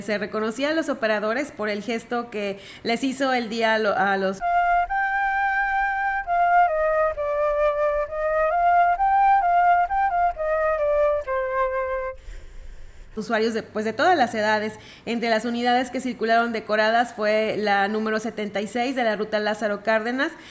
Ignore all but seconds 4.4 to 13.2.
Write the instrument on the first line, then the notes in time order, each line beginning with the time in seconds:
flute
4.40 F5
4.88 G5
6.25 F5
6.67 D#5
7.16 D5
8.08 D#5
8.50 F5
8.97 G5
9.41 F5
9.89 G5
10.10 F5
10.35 D#5
10.78 D5
11.26 C5